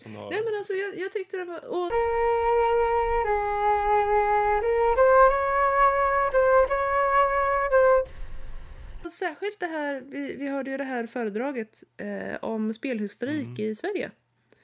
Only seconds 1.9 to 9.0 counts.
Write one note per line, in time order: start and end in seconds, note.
1.90 3.24 A#4
3.24 4.60 G#4
4.61 4.95 A#4
4.96 5.29 C5
5.29 6.31 C#5
6.32 6.66 C5
6.68 7.70 C#5
7.70 8.04 C5